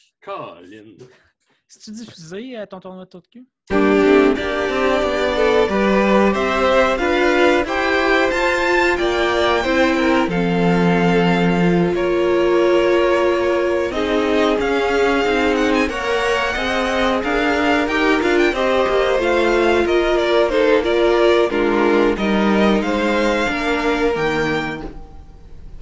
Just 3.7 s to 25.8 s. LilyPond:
<<
  \new Staff \with { instrumentName = "violin" } { \time 4/4 \tempo 4 = 91 g'4 d''2. | e''4 f''4 g''4 a''4 | g''2 f''2~ | f''8 cis''2. dis''8~ |
dis''8 f''4. fis''16 gis''16 fis''4.~ | fis''8 f''4 g''8 f''16 g''16 dis''4 f''8~ | f''8 dis''8 d''8 c''8 d''4 ais'4 | dis''4 f''2 g''4 | }
  \new Staff \with { instrumentName = "violin" } { \time 4/4 d'4 g'4. a'8 b'4 | c''4 b'4 c''2 | d''4 c''8 ais'8 a'2~ | a'8 ais'2. gis'8~ |
gis'2~ gis'8 cis''4 dis''8~ | dis''8 ais'2 c''4.~ | c''8 ais'4 a'8 ais'4 f'4 | ais'4 c''4 ais'2 | }
  \new Staff \with { instrumentName = "viola" } { \time 4/4 ais8 c'8 d'2 g'4~ | g'4 f'4 g'4 f'4~ | f'4 e'4 c'2 | f'2.~ f'8 dis'8~ |
dis'8 cis'4 dis'4 ais'4 gis'8~ | gis'4. g'8 f'8 g'4 f'8~ | f'4. dis'8 f'4 d'4 | dis'2 d'4 ais4 | }
  \new Staff \with { instrumentName = "cello" } { \time 4/4 g8 a8 ais8 c'8 b4 g4 | c'4 d'4 e'4 f'4 | ais4 c'4 f2~ | f8 ais2. c'8~ |
c'8 cis'4 c'4 ais4 c'8~ | c'8 d'4 dis'8 d'8 c'8 ais8 a8~ | a8 ais2~ ais8 gis4 | g4 gis4 ais4 dis4 | }
>>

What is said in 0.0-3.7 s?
Colin. Si tu diffusé ton tournoi de tour de cul?